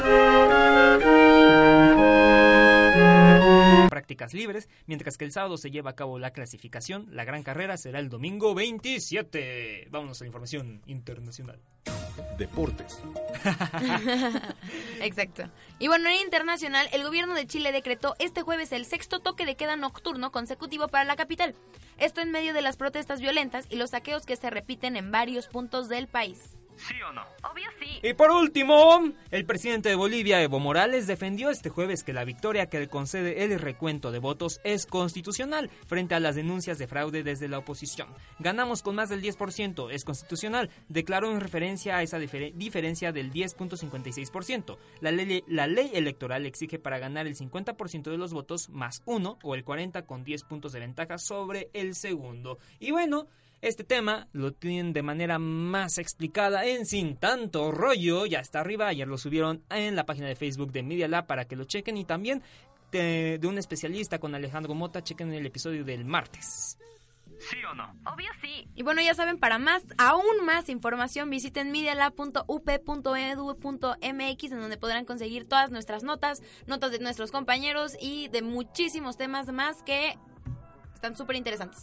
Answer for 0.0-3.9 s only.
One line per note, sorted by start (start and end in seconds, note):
0.00 0.48 C4
0.00 1.01 G#4
0.00 0.47 C5
0.00 0.49 D#5
0.47 1.00 C#4
0.47 0.71 C#5
0.47 0.97 F5
0.73 0.97 C5
0.99 2.93 D#4
0.99 1.48 D#4
0.99 1.98 A#4
0.99 1.96 G5
1.48 1.96 D#3
1.96 2.92 G#3
1.96 2.92 C5
1.96 3.40 G#5
2.92 3.41 F3
2.92 3.40 G#4
2.92 3.89 C#5
3.40 3.89 F#3
3.40 3.64 F#4
3.40 3.88 A#5
3.65 3.89 F4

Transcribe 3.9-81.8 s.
prácticas libres, mientras que el sábado se lleva a cabo la clasificación. La gran carrera será el domingo 27. Vámonos a la información internacional. Deportes. Exacto. Y bueno, en internacional, el gobierno de Chile decretó este jueves el sexto toque de queda nocturno consecutivo para la capital. Esto en medio de las protestas violentas y los saqueos que se repiten en varios puntos del país. ¿Sí o no? Obvio sí. Y por último, el presidente de Bolivia, Evo Morales, defendió este jueves que la victoria que le concede el recuento de votos es constitucional frente a las denuncias de fraude desde la oposición. Ganamos con más del 10%, es constitucional, declaró en referencia a esa difer- diferencia del 10.56%. La ley, la ley electoral exige para ganar el 50% de los votos más uno o el 40 con 10 puntos de ventaja sobre el segundo. Y bueno, este tema lo tienen de manera más explicada en Sin Tanto Rollo. Ya está arriba. Ayer lo subieron en la página de Facebook de Media Lab para que lo chequen. Y también de, de un especialista con Alejandro Mota. Chequen el episodio del martes. ¿Sí o no? Obvio sí. Y bueno, ya saben, para más, aún más información, visiten medialab.up.edu.mx en donde podrán conseguir todas nuestras notas, notas de nuestros compañeros y de muchísimos temas más que están súper interesantes.